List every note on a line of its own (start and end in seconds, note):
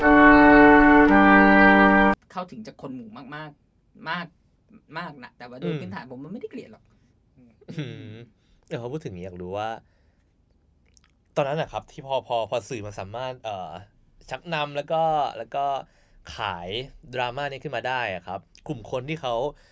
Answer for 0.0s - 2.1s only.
0.00 1.07 D3
0.00 2.14 D4
0.00 1.08 F#4
0.00 1.06 A4
1.06 2.14 G3
1.06 2.14 G4
1.06 2.13 A#4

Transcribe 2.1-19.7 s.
เข้าถึงจากคนหมู่มากมากๆมากมากนะแต่ว่าโดยอืมพื้นฐานผมมันไม่ได้เกลียดหรอกอืมเดี๋ยวพอพูดถึงนี้อยากรู้ว่าตอนนั้นนะครับ ที่พอพอพอสื่อมันสามารถ เอ่อชักนำแล้วก็แล้วก็ขายดราม่านี้ขึ้นมาได้อะครับ กลุ่มคนที่เขา